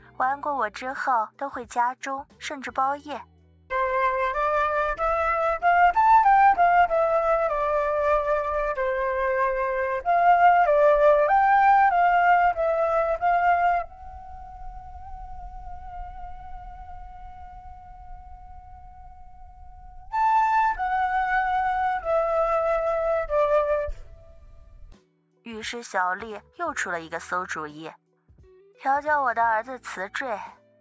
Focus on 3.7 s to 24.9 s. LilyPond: \new Staff \with { instrumentName = "flute" } { \time 4/4 \tempo 4 = 95 c''4 d''4 e''4 f''8 a''8 | g''8 f''8 e''4 d''2 | c''2 f''4 d''4 | g''4 f''4 e''4 f''4 |
fis''1~ | fis''1~ | fis''2 a''4 fis''4~ | fis''4 e''2 d''4 | }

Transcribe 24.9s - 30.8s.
于是小丽又出了一个馊主意，调教我的儿子辞坠，